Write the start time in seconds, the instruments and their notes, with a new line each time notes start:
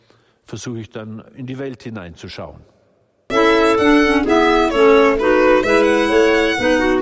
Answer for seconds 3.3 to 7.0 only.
3.30 tuba C#4, clarinet E4 A4, violin E5
3.77 tuba D4, clarinet D4, violin F#5
4.05 clarinet C#4
4.22 clarinet B3 G#4, tuba E4
4.29 violin E5
4.70 tuba A3, clarinet C#4 A4, violin C#5
5.18 clarinet D#4 F#4, violin B4
5.63 tuba G#3, clarinet E4 B4, violin E5
5.82 violin F#5
6.08 tuba A3, clarinet C#5
6.58 tuba B3, clarinet D#4 B4
6.78 clarinet F#4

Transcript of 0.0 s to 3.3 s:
versuche ich dann in die Welt hineinzuschauen.